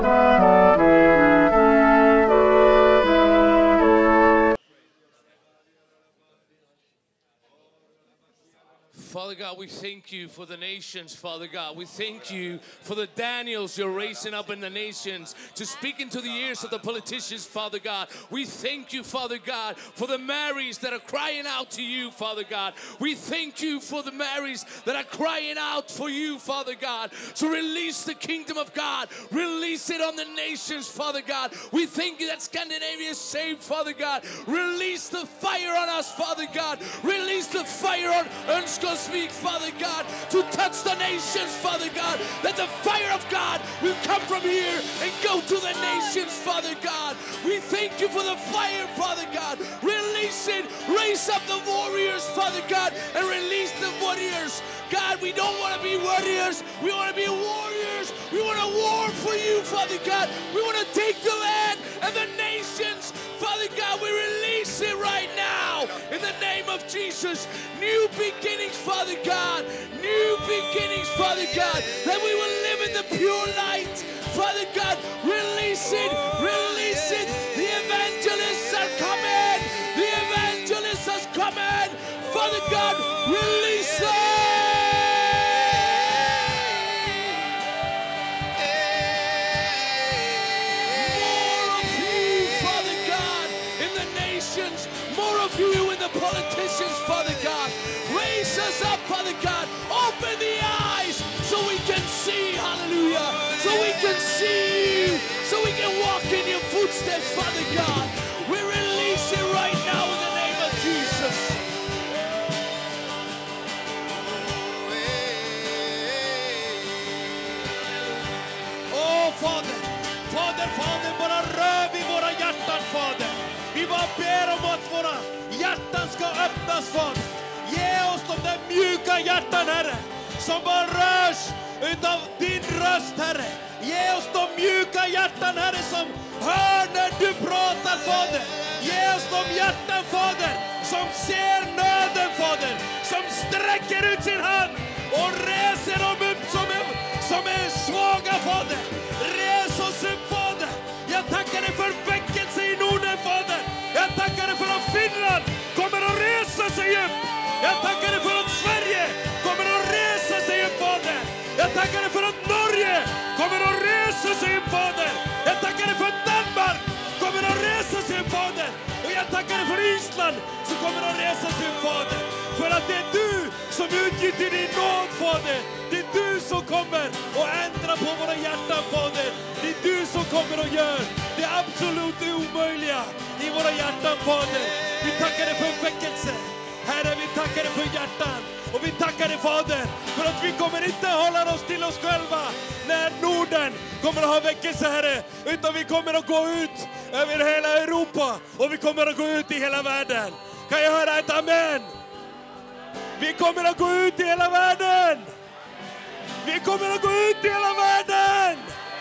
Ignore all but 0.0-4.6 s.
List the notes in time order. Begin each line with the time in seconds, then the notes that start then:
0.00 G#3 B3 B4 E5
0.36 F#3 A4 D5
0.75 E3 E4 G#4 E5
1.12 D4
1.50 A3 C#4 A4
2.27 F#4 B4 D5
3.02 G#3 E4 E5
3.78 A3 A4 C#5